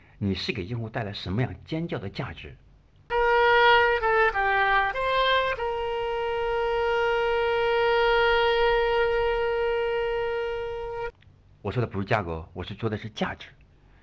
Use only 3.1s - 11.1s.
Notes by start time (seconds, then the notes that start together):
3.10 A#4
4.01 A4
4.33 G4
4.93 C5
5.57 A#4